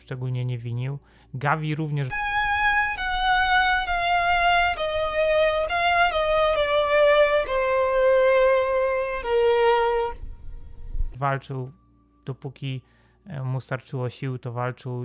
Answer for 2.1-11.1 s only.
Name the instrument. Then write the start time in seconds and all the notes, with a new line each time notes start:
violin
2.10 G#5
2.97 F#5
3.86 F5
4.76 D#5
5.69 F5
6.11 D#5
6.55 D5
7.46 C5
9.22 A#4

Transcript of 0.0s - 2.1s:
szczególnie nie winił. Gavi również